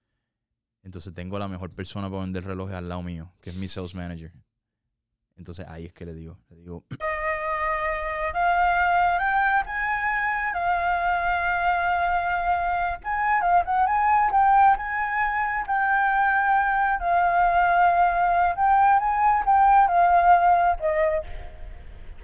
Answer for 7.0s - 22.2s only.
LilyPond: \new Staff \with { instrumentName = "flute" } { \time 4/4 \tempo 4 = 135 dis''2. f''4~ | f''4 g''4 gis''2 | f''1~ | f''4. gis''4 f''8 fis''8 gis''8~ |
gis''8 g''4 gis''2 g''8~ | g''2~ g''8 f''4.~ | f''2 g''4 gis''4 | g''4 f''2 dis''4 | }